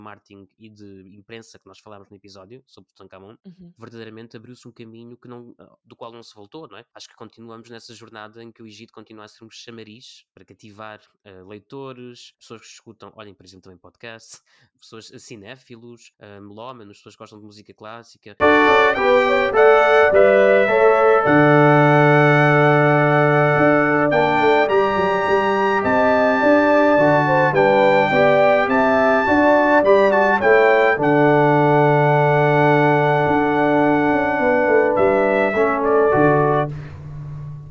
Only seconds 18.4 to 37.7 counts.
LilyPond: <<
  \new Staff \with { instrumentName = "trumpet" } { \time 4/4 \tempo 4 = 105 d''4 g''4 fis''4 e''4~ | e''4 fis''2.~ | fis''2 g''4 ais''4~ | ais''4 a''2. |
g''2 a''2 | b''8 a''8 g''4 fis''2~ | fis''1~ | fis''4 e''4. d''4. | }
  \new Staff \with { instrumentName = "horn" } { \time 4/4 a'4 b'8 cis''8 d''2 | cis''4 d''2.~ | d''1~ | d''4 dis''4 d''4. c''8 |
b'4 d''4 e''4 d''4~ | d''4 cis''4 a'2~ | a'1 | b'2 a'2 | }
  \new Staff \with { instrumentName = "trombone" } { \time 4/4 fis'4 g'4 a'4 b'4 | a'1~ | a'2 d'4 g'4~ | g'2. fis'4 |
d'4 g'2 fis'4 | g'8 fis'8 e'4 d'2~ | d'1~ | d'2 cis'4 fis'4 | }
  \new Staff \with { instrumentName = "tuba" } { \time 4/4 d'8 cis'8 b4 a4 g4 | a4 d2.~ | d4 d'4 ais8 a8 g8 fis8 | g4 c'4 d'4 d4 |
g4 b4 c'4 d'4 | g4 a4 d2~ | d2 d'4. cis'8 | b8 a8 g4 a4 d4 | }
>>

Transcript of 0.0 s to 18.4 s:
marketing e de imprensa que nós falámos no episódio sobre Tutankhamon, uhum. verdadeiramente abriu-se um caminho que não, do qual não se voltou, não é? Acho que continuamos nessa jornada em que o Egito continua a ser um chamariz para cativar uh, leitores, pessoas que escutam, olhem, por exemplo, também podcast, pessoas cinéfilos, uh, melómanos, pessoas que gostam de música clássica.